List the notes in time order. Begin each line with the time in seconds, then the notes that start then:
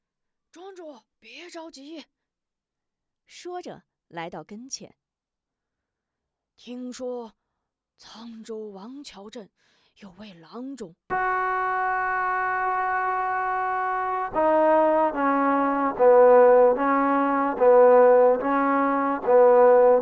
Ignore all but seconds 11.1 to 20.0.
11.10 F#4
14.34 D#4
15.13 C#4
15.98 B3
16.75 C#4
17.58 B3
18.40 C#4
19.26 B3